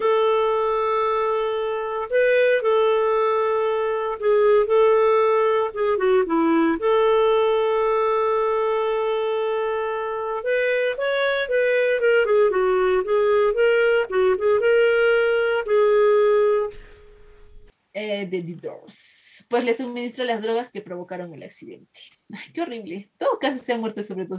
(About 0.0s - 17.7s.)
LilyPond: \new Staff \with { instrumentName = "clarinet" } { \time 4/4 \tempo 4 = 115 a'1 | b'4 a'2. | gis'4 a'2 gis'8 fis'8 | e'4 a'2.~ |
a'1 | b'4 cis''4 b'4 ais'8 gis'8 | fis'4 gis'4 ais'4 fis'8 gis'8 | ais'2 gis'2 | }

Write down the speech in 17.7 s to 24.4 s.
eh, de The Doors, pues le suministró las drogas que provocaron el accidente. Ay, qué horrible. Todos casi se han muerto sobre todo.